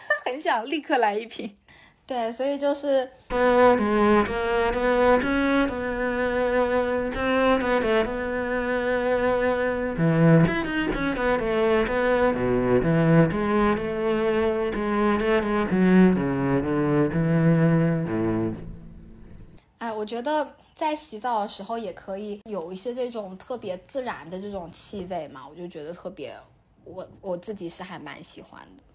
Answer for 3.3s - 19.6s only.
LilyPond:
\new Staff \with { instrumentName = "cello" } { \time 4/4 \tempo 4 = 126 b4 gis4 ais4 b4 | cis'4 b2. | c'4 b8 a8 b2~ | b2 e4 e'8 dis'8 |
cis'8 b8 a4 b4 b,4 | e4 gis4 a2 | gis4 a8 gis8 fis4 cis4 | d4 e2 a,4 | }